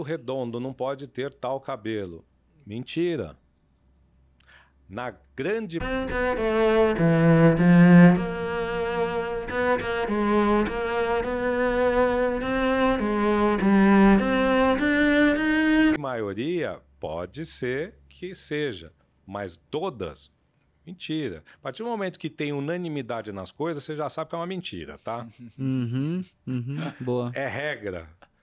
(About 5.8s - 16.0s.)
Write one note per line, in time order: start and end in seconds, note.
5.80 6.08 C4
6.11 6.36 B3
6.36 6.95 A3
6.98 7.57 E3
7.58 8.16 F3
8.16 9.48 A#3
9.50 9.79 B3
9.80 10.07 A#3
10.07 10.66 G#3
10.67 11.24 A#3
11.24 12.41 B3
12.41 12.99 C4
12.99 13.58 G#3
13.61 14.19 G3
14.19 14.78 C4
14.78 15.36 D4
15.36 15.94 D#4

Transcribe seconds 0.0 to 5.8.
redondo, não pode ter tal cabelo. Mentira. Na grande